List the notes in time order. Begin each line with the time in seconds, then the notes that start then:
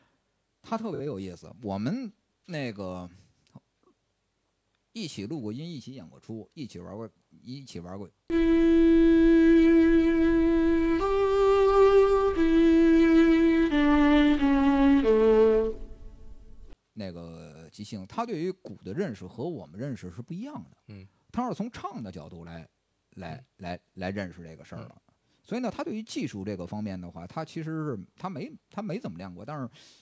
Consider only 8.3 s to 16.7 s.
8.30 E4
10.99 G4
12.36 E4
13.70 D4
14.39 C#4
15.03 A3